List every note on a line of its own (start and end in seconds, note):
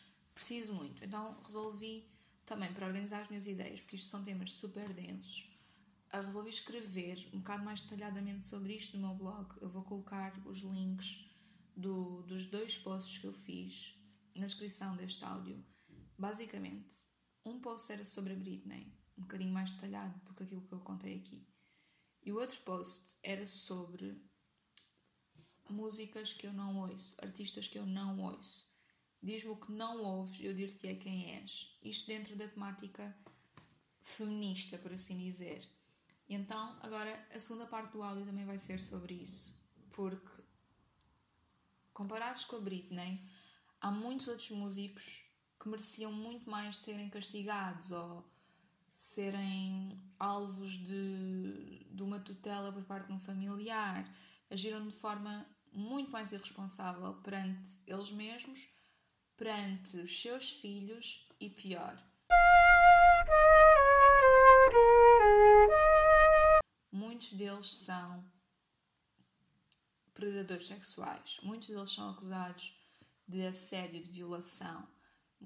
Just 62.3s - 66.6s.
62.30 63.25 F5
63.27 63.75 D#5
63.76 64.21 C#5
64.21 64.69 C5
64.72 65.19 A#4
65.19 65.67 G#4
65.68 66.61 D#5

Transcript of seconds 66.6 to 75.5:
muitos deles são predadores sexuais, muitos deles são acusados de assédio, de violação.